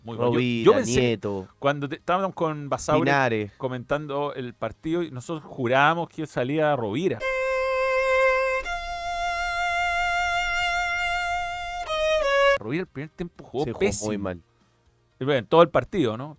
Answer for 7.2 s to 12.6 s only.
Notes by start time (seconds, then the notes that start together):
7.20 C5
8.64 F5
11.87 D#5
12.22 C#5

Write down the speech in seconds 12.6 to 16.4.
Rovira el primer tiempo jugó jugó pésimo. muy mal. Y bueno, todo el partido, ¿no?